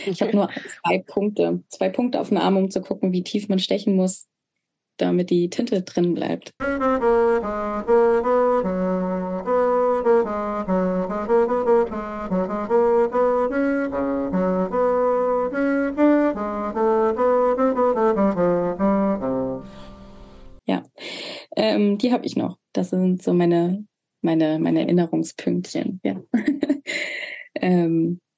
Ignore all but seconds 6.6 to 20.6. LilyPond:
\new Staff \with { instrumentName = "bassoon" } { \time 4/4 \tempo 4 = 148 cis'8 c'8 ais4 gis4 ais4 | b4 fis2 b4~ | b8 ais8 gis4 fis4 gis8 ais8 | b8 ais8 gis4 fis8 gis8 ais4 |
b4 cis'4 cis4 fis4 | b2 cis'4 d'4 | gis4 a4 b4 c'8 b8 | a8 g8 f4 g4 c4 | }